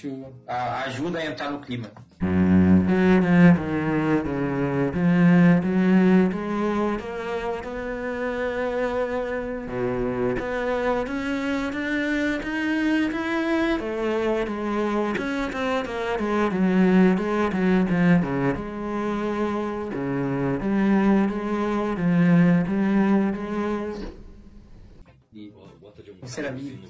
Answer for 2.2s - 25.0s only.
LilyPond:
\new Staff \with { instrumentName = "cello" } { \time 4/4 \tempo 4 = 88 fis,4 fis8 f8 dis4 cis4 | f4 fis4 gis4 ais4 | b2. b,4 | b4 cis'4 d'4 dis'4 |
e'4 a4 gis4 cis'8 c'8 | ais8 gis8 fis4 gis8 fis8 f8 cis8 | gis2 cis4 g4 | gis4 f4 g4 gis4 | }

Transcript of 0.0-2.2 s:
A- ajuda a entrar no clima.